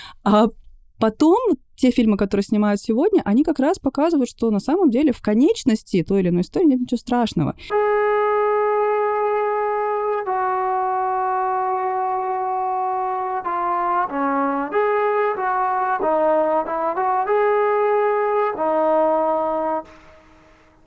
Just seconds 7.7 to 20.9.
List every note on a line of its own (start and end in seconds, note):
7.70 10.25 G#4
10.25 13.44 F#4
13.44 14.08 F4
14.09 14.71 C#4
14.71 15.35 G#4
15.36 16.00 F#4
16.02 16.65 D#4
16.65 16.96 E4
16.96 17.26 F#4
17.26 18.54 G#4
18.56 19.84 D#4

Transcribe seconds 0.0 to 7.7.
а потом те фильмы, которые снимают сегодня, они как раз показывают, что на самом деле в конечности той или иной истории нет ничего страшного.